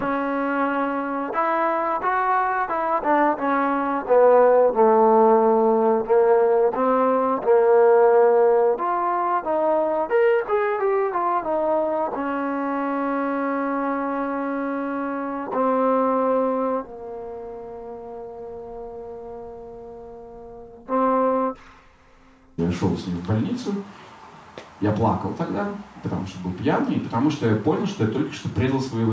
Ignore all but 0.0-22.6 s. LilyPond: \new Staff \with { instrumentName = "trombone" } { \time 4/4 \tempo 4 = 89 cis'2 e'4 fis'4 | e'8 d'8 cis'4 b4 a4~ | a4 ais4 c'4 ais4~ | ais4 f'4 dis'4 ais'8 gis'8 |
g'8 f'8 dis'4 cis'2~ | cis'2. c'4~ | c'4 ais2.~ | ais2. c'4 | }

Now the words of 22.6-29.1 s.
Я шел с ней в больницу, я плакал тогда, потому что был пьяный, и потому что я понял, что я только что предал своего